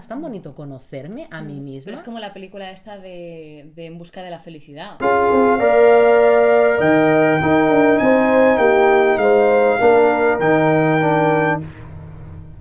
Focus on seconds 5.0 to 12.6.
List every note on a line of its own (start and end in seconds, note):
5.00 5.30 C#4
5.00 5.59 F4
5.00 5.58 G#4
5.00 6.80 F5
5.31 5.59 C4
5.58 6.79 A#3
5.58 7.39 A#4
5.58 6.77 D5
6.77 7.39 D#3
6.77 7.37 D#5
6.77 7.98 G5
7.41 7.69 D#4
7.41 9.80 D#4
7.41 8.02 A#4
7.69 7.99 D4
7.98 8.57 C4
7.98 8.59 C5
7.98 8.58 G#5
8.57 9.17 A#3
8.57 9.19 G4
8.57 9.18 G5
9.17 9.77 G#3
9.17 9.79 C5
9.17 10.38 F5
9.79 10.39 A#3
9.79 10.40 D4
9.79 11.59 A#4
10.39 11.59 D#3
10.39 11.00 D#4
10.39 11.59 G5
11.00 11.60 D4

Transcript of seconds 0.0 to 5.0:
Es tan bonito conocerme a mí misma. Pero es como la película esta de, de En busca de la felicidad.